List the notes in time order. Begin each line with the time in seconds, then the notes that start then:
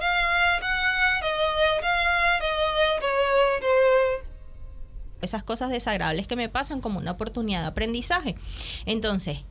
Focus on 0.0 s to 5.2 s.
0.00 F5
0.61 F#5
1.21 D#5
1.82 F5
2.40 D#5
3.00 C#5
3.61 C5